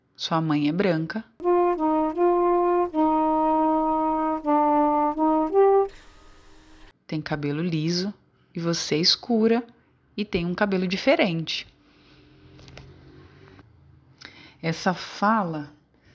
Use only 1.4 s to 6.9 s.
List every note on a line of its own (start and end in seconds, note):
1.40 1.75 F4
1.75 2.12 D#4
2.12 2.87 F4
2.89 4.39 D#4
4.40 5.14 D4
5.14 5.49 D#4
5.49 5.87 G4